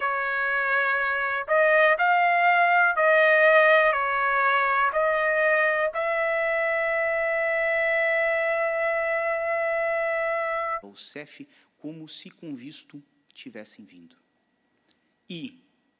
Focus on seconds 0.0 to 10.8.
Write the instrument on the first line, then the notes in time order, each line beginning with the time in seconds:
trumpet
0.00 C#5
1.47 D#5
1.98 F5
2.96 D#5
3.92 C#5
4.92 D#5
5.93 E5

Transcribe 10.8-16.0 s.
ao CEF como se com visto tivessem vindo. E